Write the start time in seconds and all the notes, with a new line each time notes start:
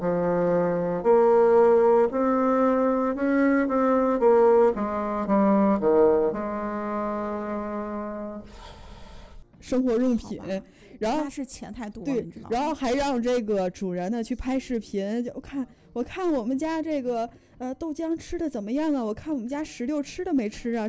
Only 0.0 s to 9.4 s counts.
0.00 F3
1.03 A#3
2.11 C4
3.15 C#4
3.68 C4
4.19 A#3
4.75 G#3
5.26 G3
5.80 D#3
6.32 G#3